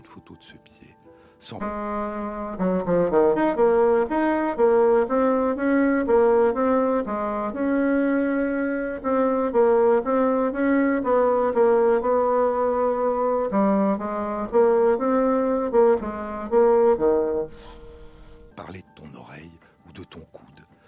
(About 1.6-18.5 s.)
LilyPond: \new Staff \with { instrumentName = "bassoon" } { \time 4/4 \tempo 4 = 121 gis2 fis8 f8 dis8 dis'8 | ais4 dis'4 ais4 c'4 | cis'4 ais4 c'4 gis4 | cis'2. c'4 |
ais4 c'4 cis'4 b4 | ais4 b2. | g4 gis4 ais4 c'4~ | c'8 ais8 gis4 ais4 dis4 | }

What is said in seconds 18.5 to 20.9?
parler de ton oreille ou de ton coude